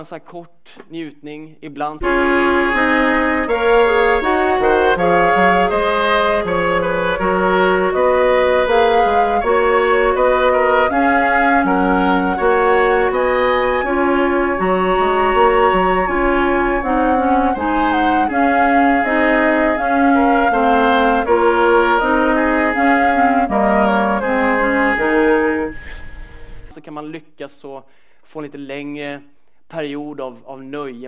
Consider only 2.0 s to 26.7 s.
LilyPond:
<<
  \new Staff \with { instrumentName = "flute" } { \time 4/4 \tempo 4 = 81 cis''4 dis''4 f''4 fis''4 | f''4 dis''4 cis''2 | dis''4 f''4 cis''4 dis''4 | f''4 fis''2 gis''4~ |
gis''4 ais''2 gis''4 | fis''4 gis''8 fis''8 f''4 dis''4 | f''2 cis''4 dis''4 | f''4 dis''8 cis''8 c''4 ais'4 | }
  \new Staff \with { instrumentName = "oboe" } { \time 4/4 gis'2 cis''4. c''8 | cis''4 c''4 cis''8 b'8 ais'4 | b'2 cis''4 b'8 ais'8 | gis'4 ais'4 cis''4 dis''4 |
cis''1~ | cis''4 c''4 gis'2~ | gis'8 ais'8 c''4 ais'4. gis'8~ | gis'4 ais'4 gis'2 | }
  \new Staff \with { instrumentName = "clarinet" } { \time 4/4 f'4 dis'4 ais'8 gis'8 fis'4 | gis'2. fis'4~ | fis'4 gis'4 fis'2 | cis'2 fis'2 |
f'4 fis'2 f'4 | dis'8 cis'8 dis'4 cis'4 dis'4 | cis'4 c'4 f'4 dis'4 | cis'8 c'8 ais4 c'8 cis'8 dis'4 | }
  \new Staff \with { instrumentName = "bassoon" } { \time 4/4 cis'4 c'4 ais4 dis'8 dis8 | f8 fis8 gis4 f4 fis4 | b4 ais8 gis8 ais4 b4 | cis'4 fis4 ais4 b4 |
cis'4 fis8 gis8 ais8 fis8 cis'4 | c'4 gis4 cis'4 c'4 | cis'4 a4 ais4 c'4 | cis'4 g4 gis4 dis4 | }
>>